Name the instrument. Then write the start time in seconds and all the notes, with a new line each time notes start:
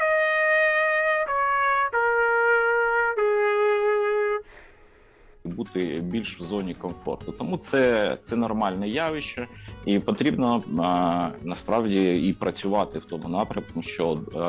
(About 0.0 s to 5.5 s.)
trumpet
0.00 D#5
1.27 C#5
1.93 A#4
3.16 G#4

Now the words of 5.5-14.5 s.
бути більш в зоні комфорту. Тому це це нормальне явище, і потрібно е, насправді і працювати в тому напрямку, що